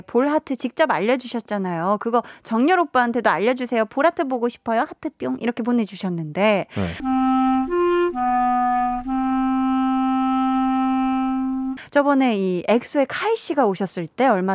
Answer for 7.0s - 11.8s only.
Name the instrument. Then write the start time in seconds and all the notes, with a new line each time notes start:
clarinet
7.00 C4
7.67 F4
8.11 B3
9.04 C4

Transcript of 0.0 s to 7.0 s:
볼 하트 직접 알려주셨잖아요. 그거 정열 오빠한테도 알려주세요. 볼 하트 보고 싶어요. 하트 뿅 이렇게 보내주셨는데 네.